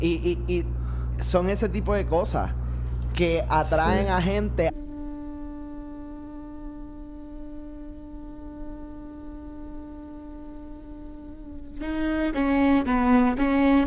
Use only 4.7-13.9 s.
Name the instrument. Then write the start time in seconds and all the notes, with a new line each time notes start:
viola
4.70 D4
11.80 D#4
12.34 C#4
12.85 B3
13.38 C#4